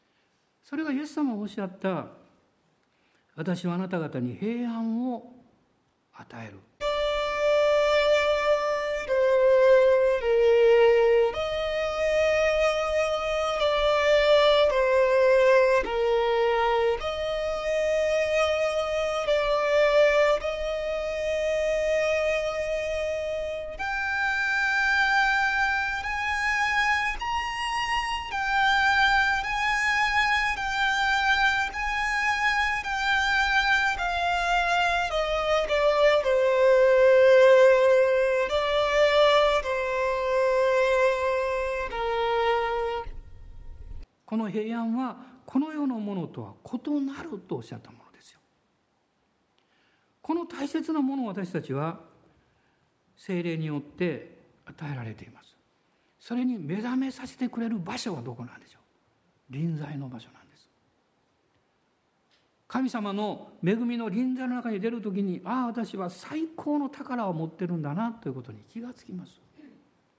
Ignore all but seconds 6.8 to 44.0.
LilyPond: \new Staff \with { instrumentName = "violin" } { \time 4/4 \tempo 4 = 53 d''2 c''4 ais'4 | dis''2 d''4 c''4 | ais'4 dis''2 d''4 | dis''2. g''4~ |
g''4 gis''4 ais''4 g''4 | gis''4 g''4 gis''4 g''4 | f''4 dis''8 d''8 c''2 | d''4 c''2 ais'4 | }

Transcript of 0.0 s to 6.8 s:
それがイエス様がおっしゃった私はあなた方に平安を与える